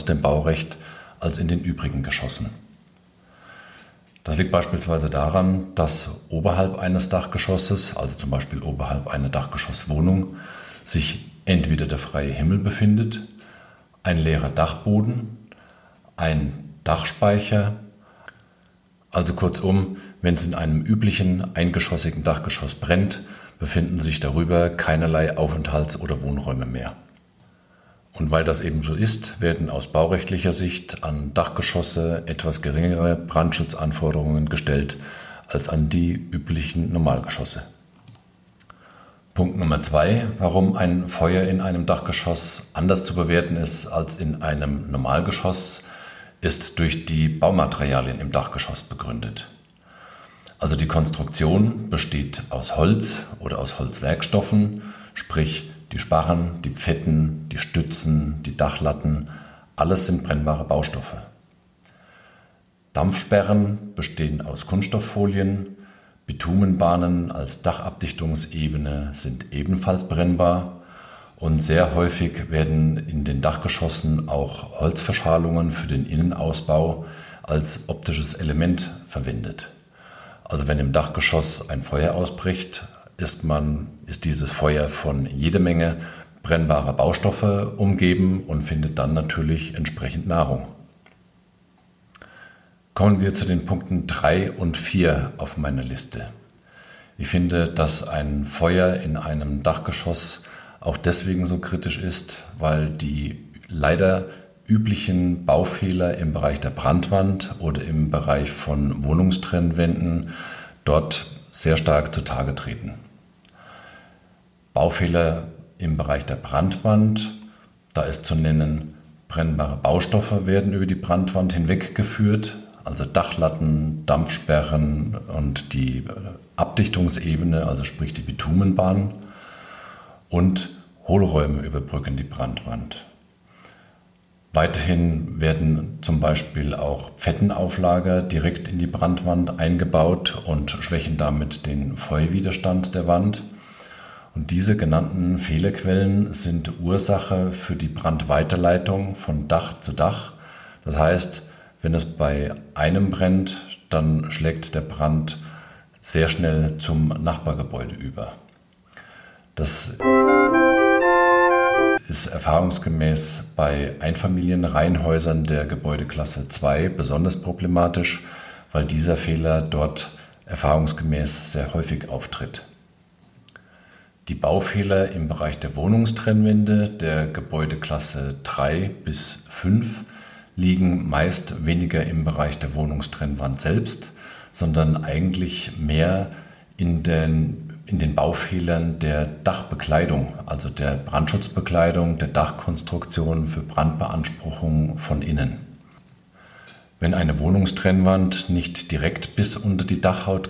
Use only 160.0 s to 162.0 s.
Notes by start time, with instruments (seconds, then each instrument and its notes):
160.00 trombone C4, tuba C4, horn G4, trumpet E5
160.23 tuba D4, trumpet F5
160.50 tuba E4, horn C5, trumpet G5
160.76 trombone G4
161.00 tuba F4, trombone F4, trumpet A5
161.50 trumpet G5
161.73 tuba E4, trombone G4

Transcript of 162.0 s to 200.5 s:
ist erfahrungsgemäß bei Einfamilienreihenhäusern der Gebäudeklasse 2 besonders problematisch, weil dieser Fehler dort erfahrungsgemäß sehr häufig auftritt. Die Baufehler im Bereich der Wohnungstrennwände der Gebäudeklasse 3 bis 5 liegen meist weniger im Bereich der Wohnungstrennwand selbst, sondern eigentlich mehr in den, in den Baufehlern der Dachbekleidung, also der Brandschutzbekleidung, der Dachkonstruktion für Brandbeanspruchung von innen. Wenn eine Wohnungstrennwand nicht direkt bis unter die Dachhaut